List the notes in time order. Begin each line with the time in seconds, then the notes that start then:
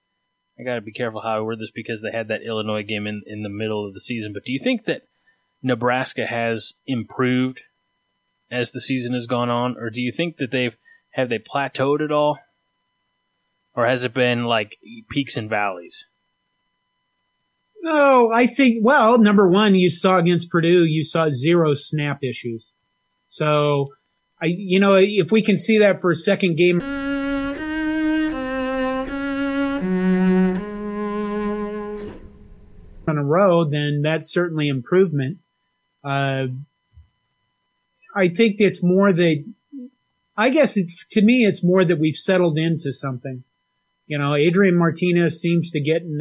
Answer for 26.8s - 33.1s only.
26.80 C#4
27.57 D#4
28.32 C4
29.08 C#4
29.80 F#3
30.57 G#3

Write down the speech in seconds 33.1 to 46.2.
in a row, then that's certainly improvement. Uh, I think it's more that, I guess it, to me, it's more that we've settled into something. You know, Adrian Martinez seems to get,